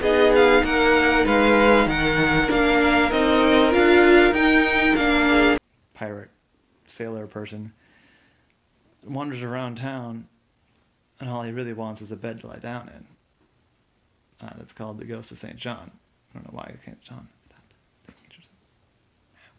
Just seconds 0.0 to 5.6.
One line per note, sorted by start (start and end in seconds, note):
0.00 0.62 B3
0.00 2.48 D#4
0.00 0.63 G#4
0.00 0.33 D#5
0.35 0.64 F5
0.63 1.25 A#3
0.63 1.25 A#4
0.63 1.26 F#5
1.25 1.86 G#3
1.25 1.87 B4
1.25 1.88 F5
1.86 2.48 D#3
1.86 5.28 A#4
1.86 2.50 F#5
2.48 3.11 A#3
2.48 3.10 D4
2.48 3.10 F5
3.10 3.73 C4
3.10 3.71 D#4
3.10 3.72 D#5
3.71 4.32 D4
3.71 4.33 F4
3.71 4.34 F5
4.32 4.94 D#4
4.32 4.96 D#4
4.32 4.95 G5
4.95 5.58 A#3
4.95 5.58 D4
4.95 5.57 F5
5.28 5.58 G#4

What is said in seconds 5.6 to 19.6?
pirate sailor person wanders around town, and all he really wants is a bed to lie down in. Uh, that's called the Ghost of St. John. I don't know why St. John that. Interesting.